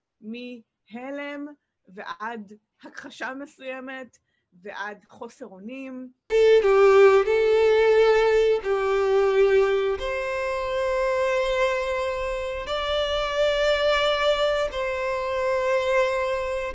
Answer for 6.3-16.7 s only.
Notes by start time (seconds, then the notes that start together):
6.30 A4
6.62 G4
7.25 A4
8.63 G4
9.99 C5
12.66 D5
14.71 C5